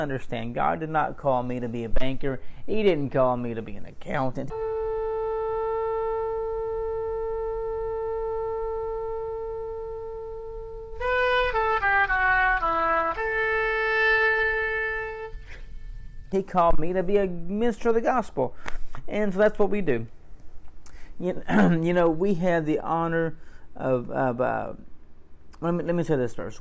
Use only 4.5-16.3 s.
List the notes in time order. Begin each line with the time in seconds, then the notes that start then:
4.50 A4
10.99 B4
11.53 A4
11.81 G4
12.07 F#4
12.60 E4
13.16 A4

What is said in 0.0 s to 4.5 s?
understand. God did not call me to be a banker. He didn't call me to be an accountant.